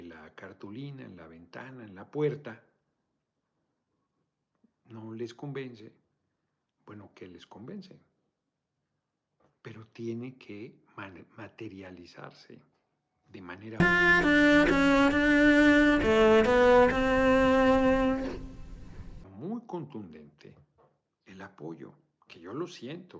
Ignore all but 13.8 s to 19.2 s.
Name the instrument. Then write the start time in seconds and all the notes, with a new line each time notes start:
cello
13.80 F4
14.22 D4
14.69 C#4
15.11 D4
16.02 A3
16.45 B3
16.91 C4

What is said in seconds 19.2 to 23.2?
muy contundente el apoyo que yo lo siento,